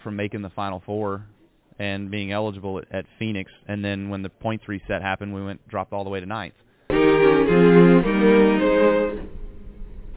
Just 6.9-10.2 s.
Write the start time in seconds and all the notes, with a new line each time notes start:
6.90 D#3 D#4 G4 A#4
7.21 C#4
7.45 F3 F4 G#4
7.51 C4
8.03 G3 A#3 D#4 A#4
8.58 G#3 C5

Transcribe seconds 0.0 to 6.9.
from making the final four and being eligible at, at Phoenix, and then when the points reset happened, we went dropped all the way to ninth.